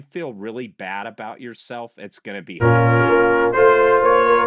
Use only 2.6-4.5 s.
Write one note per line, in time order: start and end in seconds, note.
2.60 3.05 A#2
2.60 3.55 C#4
2.60 3.54 F4
2.60 3.51 A#4
3.08 3.55 A#3
3.51 4.02 A3
3.51 4.46 F4
3.51 3.99 C5
3.51 4.25 C5
4.02 4.46 A#3
4.02 4.46 C#5
4.25 4.46 A#4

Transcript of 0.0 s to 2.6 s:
feel really bad about yourself, it's going to be